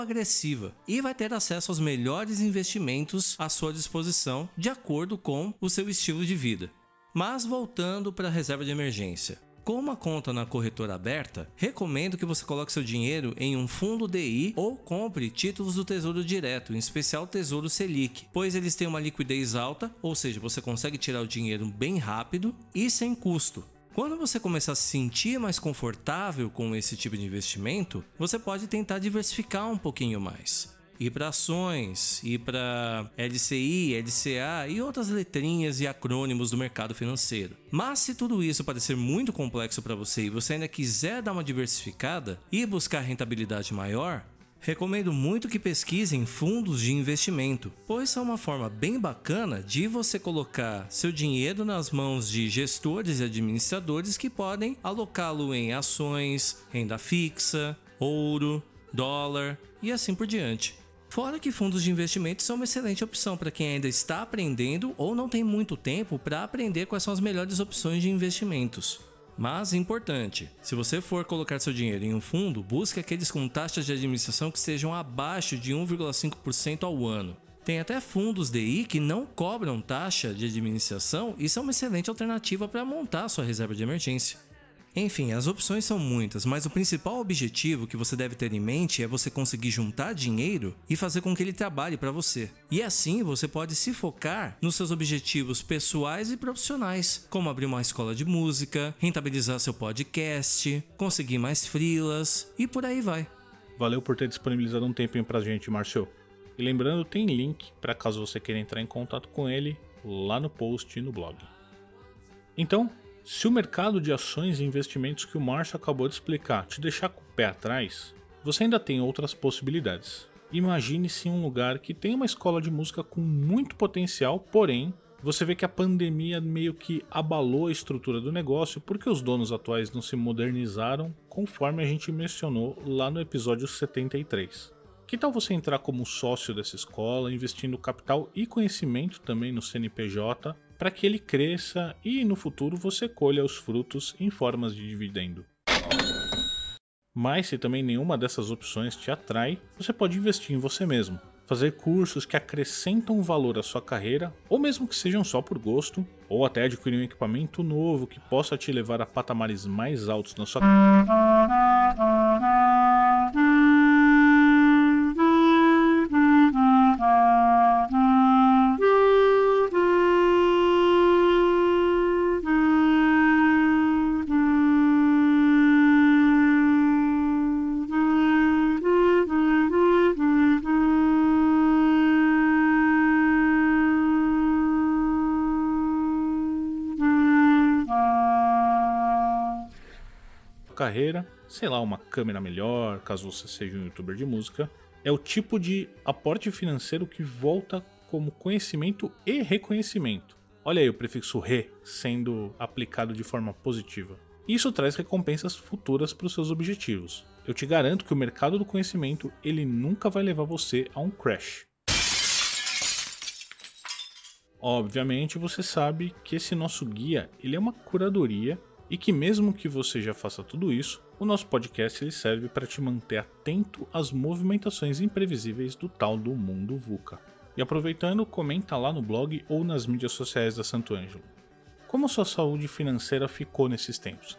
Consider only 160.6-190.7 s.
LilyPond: \new Staff \with { instrumentName = "clarinet" } { \time 4/4 \tempo 4 = 66 g8 a8 b8 a8 b4 d'4~ | d'4 e'4 d'8 c'8 ais4 | c'4 g'4 f'2~ | f'4 dis'2 d'4~ |
d'2. dis'4 | f'8 dis'8 f'8 d'8 dis'2~ | dis'1~ | dis'4 d'4 ais2 | }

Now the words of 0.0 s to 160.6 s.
agressiva. E vai ter acesso aos melhores investimentos à sua disposição, de acordo com o seu estilo de vida. Mas voltando para a reserva de emergência. Com uma conta na corretora aberta, recomendo que você coloque seu dinheiro em um fundo DI ou compre títulos do Tesouro Direto, em especial Tesouro Selic, pois eles têm uma liquidez alta, ou seja, você consegue tirar o dinheiro bem rápido e sem custo. Quando você começar a se sentir mais confortável com esse tipo de investimento, você pode tentar diversificar um pouquinho mais. Ir para ações, ir para LCI, LCA e outras letrinhas e acrônimos do mercado financeiro. Mas se tudo isso parecer muito complexo para você e você ainda quiser dar uma diversificada e buscar rentabilidade maior, Recomendo muito que pesquisem fundos de investimento, pois são uma forma bem bacana de você colocar seu dinheiro nas mãos de gestores e administradores que podem alocá-lo em ações, renda fixa, ouro, dólar e assim por diante. Fora que fundos de investimento são uma excelente opção para quem ainda está aprendendo ou não tem muito tempo para aprender quais são as melhores opções de investimentos. Mas importante, se você for colocar seu dinheiro em um fundo, busque aqueles com taxas de administração que sejam abaixo de 1,5% ao ano. Tem até fundos DI que não cobram taxa de administração e são uma excelente alternativa para montar sua reserva de emergência. Enfim, as opções são muitas, mas o principal objetivo que você deve ter em mente é você conseguir juntar dinheiro e fazer com que ele trabalhe para você. E assim você pode se focar nos seus objetivos pessoais e profissionais, como abrir uma escola de música, rentabilizar seu podcast, conseguir mais frilas e por aí vai. Valeu por ter disponibilizado um tempinho pra gente, Marcio. E lembrando, tem link para caso você queira entrar em contato com ele lá no post e no blog. Então, se o mercado de ações e investimentos que o Márcio acabou de explicar te deixar com o pé atrás, você ainda tem outras possibilidades. Imagine-se um lugar que tem uma escola de música com muito potencial, porém, você vê que a pandemia meio que abalou a estrutura do negócio porque os donos atuais não se modernizaram, conforme a gente mencionou lá no episódio 73. Que tal você entrar como sócio dessa escola, investindo capital e conhecimento também no CNPJ para que ele cresça e no futuro você colha os frutos em formas de dividendo. Mas se também nenhuma dessas opções te atrai, você pode investir em você mesmo, fazer cursos que acrescentam valor à sua carreira, ou mesmo que sejam só por gosto, ou até adquirir um equipamento novo que possa te levar a patamares mais altos na sua